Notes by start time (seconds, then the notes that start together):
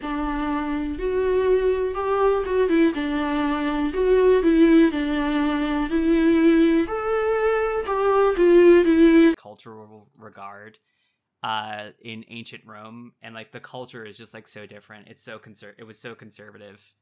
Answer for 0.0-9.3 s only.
0.02 D4
0.98 F#4
1.94 G4
2.45 F#4
2.68 E4
2.94 D4
3.93 F#4
4.42 E4
4.91 D4
5.89 E4
6.87 A4
7.86 G4
8.36 F4
8.84 E4